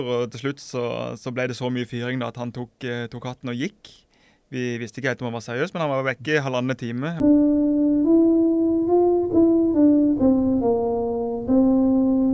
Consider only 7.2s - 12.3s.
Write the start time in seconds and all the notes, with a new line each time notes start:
7.20 D4
8.04 E4
8.87 F4
9.33 E4
9.74 D4
10.19 C4
10.61 A#3
11.47 C4